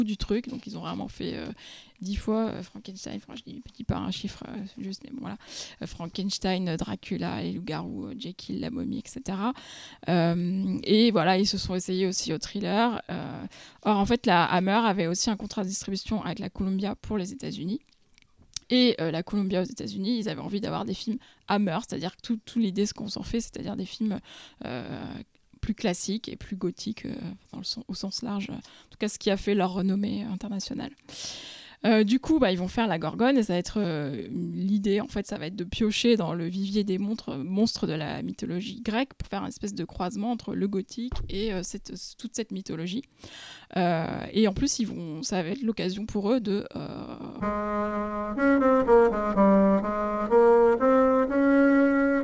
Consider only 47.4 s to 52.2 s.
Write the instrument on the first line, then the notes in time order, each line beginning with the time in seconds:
bassoon
47.41 G#3
48.36 C#4
48.59 C4
48.86 A#3
49.10 G#3
49.34 G3
49.81 G#3
50.29 A#3
50.79 C4
51.28 C#4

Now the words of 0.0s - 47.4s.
du truc. Donc ils ont vraiment fait euh, dix fois euh, Frankenstein, je dis, dis pas un chiffre euh, juste, mais bon, voilà. Euh, Frankenstein, euh, Dracula, les loups-garous, euh, Jekyll, la momie, etc. Euh, et voilà, ils se sont essayés aussi au thriller. Euh, or, en fait, la Hammer avait aussi un contrat de distribution avec la Columbia pour les États-Unis. Et euh, la Columbia aux États-Unis, ils avaient envie d'avoir des films Hammer, c'est-à-dire que tout, l'idée, ce qu'on s'en fait, c'est-à-dire des films euh, plus classiques et plus gothiques euh, au sens large. En tout cas, ce qui a fait leur renommée internationale. Euh, du coup, bah, ils vont faire la gorgone et ça va être euh, l'idée, en fait, ça va être de piocher dans le vivier des montres, monstres de la mythologie grecque pour faire une espèce de croisement entre le gothique et euh, toute cette mythologie. Euh, et en plus, ils vont, ça va être l'occasion pour eux de euh,